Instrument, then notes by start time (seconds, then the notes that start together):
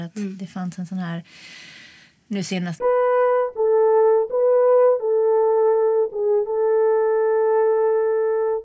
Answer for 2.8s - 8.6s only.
horn
2.80 B4
3.55 A4
4.30 B4
5.00 A4
6.11 G#4
6.45 A4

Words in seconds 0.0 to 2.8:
att Mm. det fanns en sån här... Nu senast